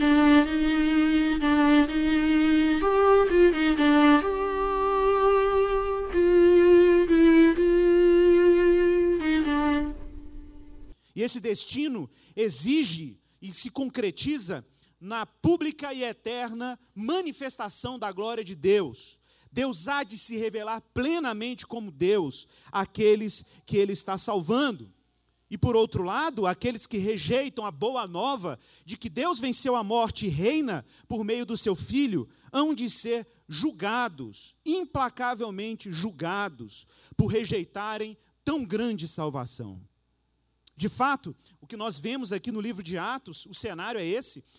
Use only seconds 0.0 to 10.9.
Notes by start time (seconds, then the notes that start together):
0.00 D4
0.46 D#4
1.40 D4
1.88 D#4
2.81 G4
3.30 F4
3.52 D#4
3.77 D4
4.21 G4
6.13 F4
7.08 E4
7.55 F4
9.20 D#4
9.44 D4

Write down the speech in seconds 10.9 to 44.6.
E esse destino exige e se concretiza na pública e eterna manifestação da glória de Deus. Deus há de se revelar plenamente como Deus àqueles que Ele está salvando. E por outro lado, aqueles que rejeitam a boa nova de que Deus venceu a morte e reina por meio do seu Filho, hão de ser julgados, implacavelmente julgados, por rejeitarem tão grande salvação. De fato, o que nós vemos aqui no livro de Atos, o cenário é esse: